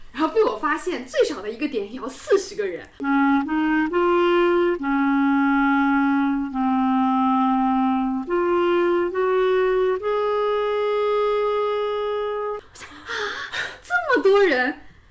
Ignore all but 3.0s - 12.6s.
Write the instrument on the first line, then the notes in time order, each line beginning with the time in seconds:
clarinet
3.00 C#4
3.44 D#4
3.90 F4
4.79 C#4
6.51 C4
8.27 F4
9.11 F#4
10.00 G#4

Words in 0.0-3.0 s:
然后被我发现，最少的一个点也要四十个人。